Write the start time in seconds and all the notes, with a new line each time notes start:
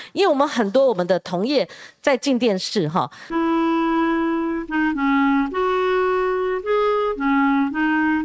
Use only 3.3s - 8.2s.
3.30 E4
4.68 D#4
4.93 C#4
5.51 F#4
6.63 G#4
7.15 C#4
7.70 D#4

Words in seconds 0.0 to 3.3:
因为我们很多我们的同业在进电视哈，